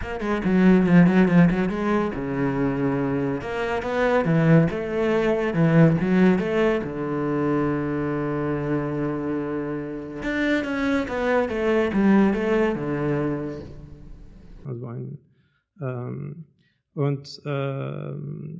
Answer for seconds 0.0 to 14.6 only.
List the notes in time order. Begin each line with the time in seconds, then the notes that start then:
0.01 A#3
0.20 G#3
0.44 F#3
0.86 F3
1.07 F#3
1.27 F3
1.50 F#3
1.69 G#3
2.14 C#3
3.41 A#3
3.82 B3
4.25 E3
4.70 A3
5.53 E3
6.00 F#3
6.38 A3
6.83 D3
10.22 D4
10.64 C#4
11.08 B3
11.48 A3
11.93 G3
12.33 A3
12.75 D3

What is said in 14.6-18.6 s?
also ein ähm, und äh,